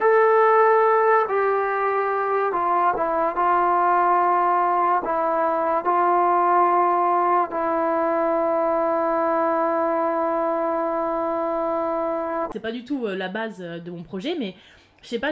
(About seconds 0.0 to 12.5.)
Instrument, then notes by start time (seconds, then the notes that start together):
trombone
0.00 A4
1.28 G4
2.52 F4
2.96 E4
3.35 F4
5.04 E4
5.84 F4
7.50 E4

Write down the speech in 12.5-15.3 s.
c'est pas du tout euh, la base de mon projet mais je sais pas,